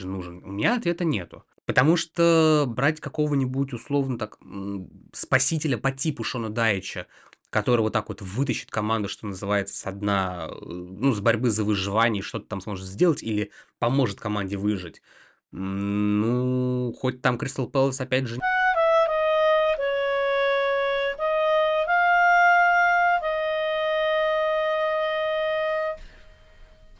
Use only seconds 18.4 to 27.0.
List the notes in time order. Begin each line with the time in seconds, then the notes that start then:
18.40 F#5
18.74 E5
19.07 D#5
19.77 C#5
21.17 D#5
21.86 F5
23.20 D#5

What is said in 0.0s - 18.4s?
же, нужен? У меня ответа нету. Потому что брать какого-нибудь, условно так, спасителя по типу Шона Дайча, который вот так вот вытащит команду, что называется, с дна, ну, с борьбы за выживание, что-то там сможет сделать или поможет команде выжить. Ну, хоть там Кристал Пэлас, опять же,